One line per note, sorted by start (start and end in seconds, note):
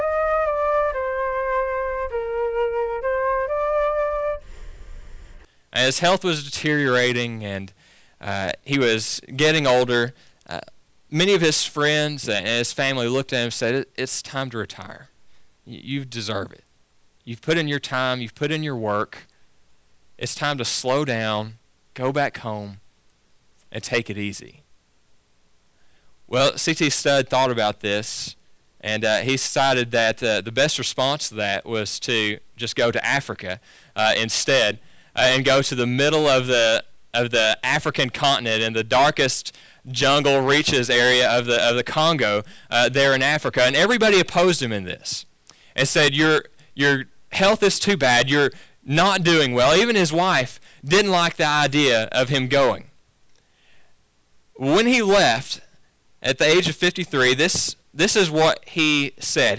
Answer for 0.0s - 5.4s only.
0.00 0.46 D#5
0.46 0.92 D5
0.93 2.09 C5
2.10 3.02 A#4
3.02 3.47 C5
3.47 4.40 D5